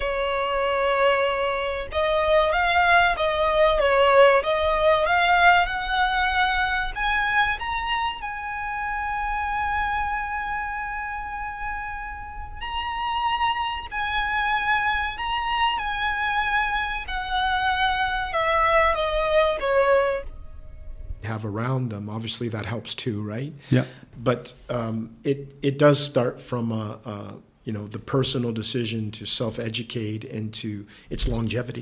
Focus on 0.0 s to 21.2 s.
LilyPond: \new Staff \with { instrumentName = "violin" } { \time 4/4 \tempo 4 = 95 cis''2. dis''4 | f''4 dis''4 cis''4 dis''4 | f''4 fis''2 gis''4 | ais''4 gis''2.~ |
gis''1 | ais''2 gis''2 | ais''4 gis''2 fis''4~ | fis''4 e''4 dis''4 cis''4 | }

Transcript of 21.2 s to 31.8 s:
have around them obviously that helps too right yeah but um, it it does start from a, a you know the personal decision to self-educate and to its longevity.